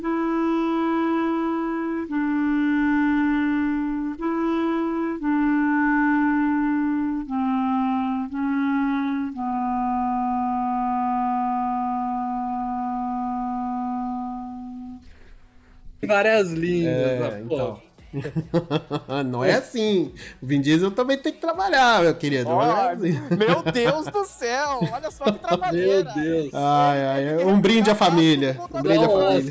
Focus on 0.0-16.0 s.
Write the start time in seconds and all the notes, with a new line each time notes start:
0.00 E4
2.08 D4
4.18 E4
5.19 D4
7.26 C4
8.29 C#4
9.32 B3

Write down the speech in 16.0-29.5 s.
em várias línguas. É, então. não é assim. O Vin Diesel também tem que trabalhar, meu querido. Oh, é assim. Meu Deus do céu! Olha só que trabalheira. Meu Deus. Ai, ai, um brinde à família. Um brinde à família.